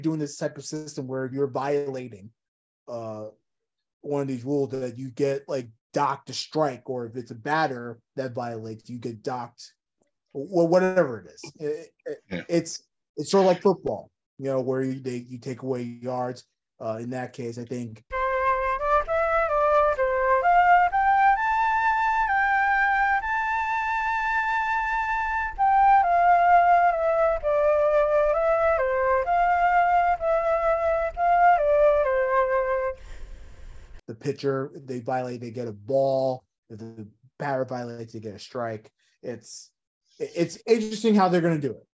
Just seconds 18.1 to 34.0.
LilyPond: \new Staff \with { instrumentName = "flute" } { \time 4/4 \tempo 4 = 129 c''4. d''8 e''4 d''4 | c''4 f''4 g''4 a''4~ | a''4 g''2 a''4~ | a''1 |
g''4 f''2 e''4 | d''2 e''4 c''4 | f''2 e''2 | f''4 d''4 c''2 | }